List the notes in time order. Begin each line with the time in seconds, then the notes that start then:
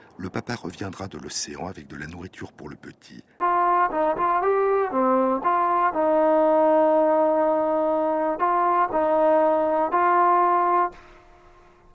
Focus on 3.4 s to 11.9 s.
3.40 F4
3.91 D#4
4.17 F4
4.42 G4
4.91 C4
5.43 F4
5.93 D#4
8.39 F4
8.92 D#4
9.91 F4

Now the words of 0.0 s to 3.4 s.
le papa reviendra de l'océan avec de la nourriture pour le petit,